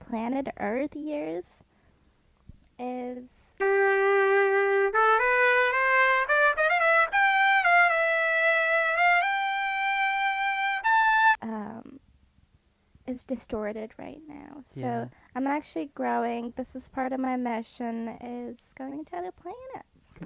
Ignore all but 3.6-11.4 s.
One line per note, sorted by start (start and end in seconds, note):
3.60 4.93 G4
4.93 5.19 A4
5.19 5.72 B4
5.72 6.25 C5
6.28 6.54 D5
6.56 6.69 D#5
6.69 6.79 F5
6.79 7.06 E5
7.12 7.63 G5
7.63 7.89 F5
7.89 8.96 E5
8.96 9.21 F5
9.21 10.82 G5
10.83 11.35 A5